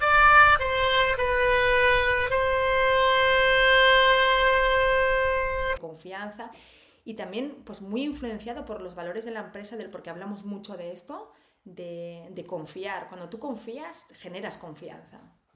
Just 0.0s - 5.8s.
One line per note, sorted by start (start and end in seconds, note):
0.00 0.58 D5
0.59 1.16 C5
1.17 2.30 B4
2.30 5.76 C5